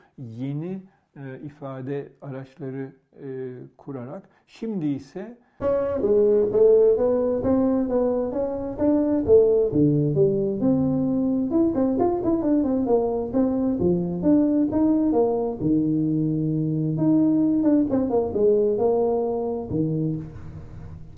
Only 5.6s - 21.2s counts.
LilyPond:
\new Staff \with { instrumentName = "tuba" } { \time 4/4 \tempo 4 = 132 cis'4 gis4 a4 b4 | c'4 b4 cis'4 d'4 | a4 d4 g4 c'4~ | c'4 e'8 c'8 f'8 e'8 d'8 c'8 |
ais4 c'4 f4 d'4 | dis'4 ais4 dis2~ | dis4 dis'4. d'8 c'8 ais8 | gis4 ais2 dis4 | }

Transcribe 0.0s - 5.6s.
Yeni ifade araçları e, kurarak şimdi ise